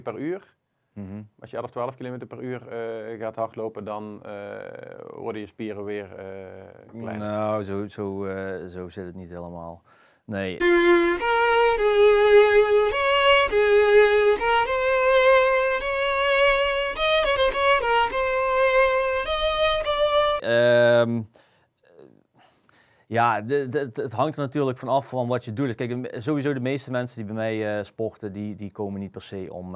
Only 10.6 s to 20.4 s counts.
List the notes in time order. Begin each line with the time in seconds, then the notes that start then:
10.60 F4
11.20 A#4
11.77 G#4
12.91 C#5
13.50 G#4
14.39 A#4
14.65 C5
15.80 C#5
16.96 D#5
17.24 C#5
17.36 C5
17.53 C#5
17.80 A#4
18.11 C5
19.25 D#5
19.84 D5